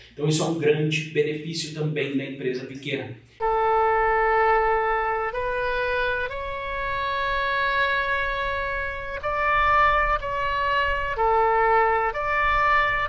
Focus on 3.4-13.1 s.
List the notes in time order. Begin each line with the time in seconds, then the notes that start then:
3.40 A4
5.33 B4
6.29 C#5
9.22 D5
10.20 C#5
11.16 A4
12.13 D5